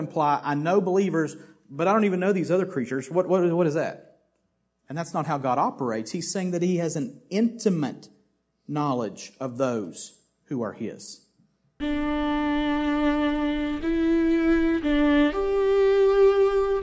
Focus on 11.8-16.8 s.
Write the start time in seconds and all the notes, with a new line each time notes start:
11.80 D4
13.82 E4
14.82 D4
15.32 G4